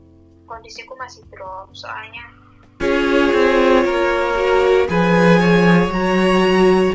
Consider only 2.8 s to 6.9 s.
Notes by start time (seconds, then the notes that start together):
2.80 C#4 F4 G#4 C#5
3.33 C4
3.84 A#3 A#4
4.35 F#4
4.87 F3 G#4 B4 G#5
5.39 C#5
5.87 F#3 F#4 A#5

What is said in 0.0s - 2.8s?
kondisiku masih drop. Soalnya